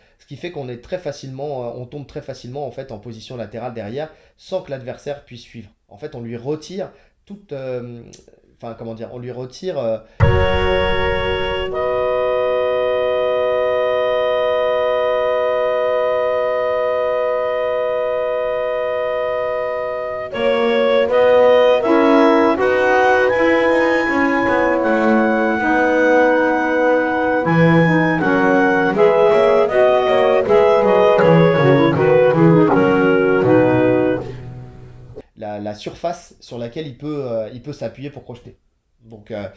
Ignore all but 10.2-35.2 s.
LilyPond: <<
  \new Staff \with { instrumentName = "clarinet" } { \time 4/4 \tempo 4 = 80 cis''2 dis''2~ | dis''1~ | dis''1~ | dis''4. cis''4 dis''4 e''8~ |
e''8 fis''4 gis''2 fis''8~ | fis''2. gis''4 | fis''4 e''4 dis''4 e''8 dis''8 | cis''4 b'8 gis'8 ais'4 b'4 | }
  \new Staff \with { instrumentName = "horn" } { \time 4/4 ais'2 b'2~ | b'1~ | b'1~ | b'4. cis''4 b'4 ais'8~ |
ais'8 b'2 cis''4.~ | cis''8 b'2.~ b'8 | ais'4 b'8 cis''8 dis''8 cis''8 b'4~ | b'8 ais'8 b'4 fis'2 | }
  \new Staff \with { instrumentName = "saxophone" } { \time 4/4 fis'1~ | fis'1~ | fis'1~ | fis'2.~ fis'8 e'8~ |
e'8 fis'4 e'2~ e'8~ | e'8 dis'2~ dis'8 e'8 dis'8 | cis'4 gis'4 fis'4 gis'4~ | gis'8 fis'16 e'16 fis'8 e'16 dis'16 cis'4 dis'4 | }
  \new Staff \with { instrumentName = "double bass" } { \time 4/4 fis2 b2~ | b1~ | b1~ | b4. ais4 b4 cis'8~ |
cis'8 dis'4 e'8 dis'8 cis'8 b8 a8~ | a8 b2~ b8 e4 | fis4 gis8 ais8 b8 ais8 gis8 fis8 | e8 cis8 dis8 e8 fis4 b,4 | }
>>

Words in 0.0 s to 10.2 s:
ce qui fait qu'on est très facilement, on tombe très facilement en fait en position latérale derrière, sans que l'adversaire puisse suivre. En fait, on lui retire toute, enfin comment dire, on lui retire